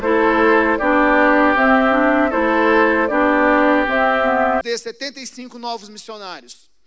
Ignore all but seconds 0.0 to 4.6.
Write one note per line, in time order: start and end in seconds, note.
0.00 0.77 A3
0.00 0.79 E4
0.00 0.78 A4
0.00 0.77 C5
0.77 1.55 B3
0.77 1.56 D4
0.77 2.29 G4
0.77 1.54 D5
1.55 2.32 C4
1.55 1.91 C4
1.55 2.32 E5
1.91 2.29 D4
2.29 3.09 A3
2.29 3.08 E4
2.29 3.06 A4
2.29 3.07 C5
3.07 3.86 B3
3.07 3.86 D4
3.07 4.61 G4
3.07 3.84 D5
3.86 4.23 C4
3.86 4.61 C4
3.86 4.61 E5
4.23 4.61 B3